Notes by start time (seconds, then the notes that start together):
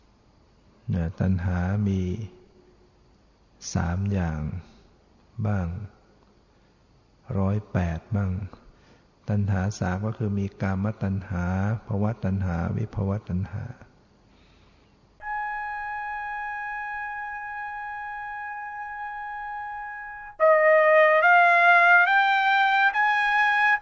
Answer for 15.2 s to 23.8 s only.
15.20 G#5
20.39 D#5
21.21 F5
22.06 G5
22.93 G#5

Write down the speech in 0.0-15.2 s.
นะตัณหามีสามอย่างบ้างร้อยแปดบ้างตัณหาสามก็คือมีกามตัณหาภาวะตัณหา วิภาวะตัณหา